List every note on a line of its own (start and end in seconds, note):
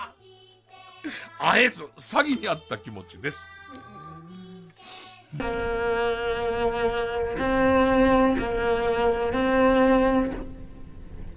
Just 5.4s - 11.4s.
5.40 7.37 A#3
7.38 8.36 C4
8.38 9.33 A#3
9.33 10.31 C4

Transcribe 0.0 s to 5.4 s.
会えず、詐欺にあった気持ちです。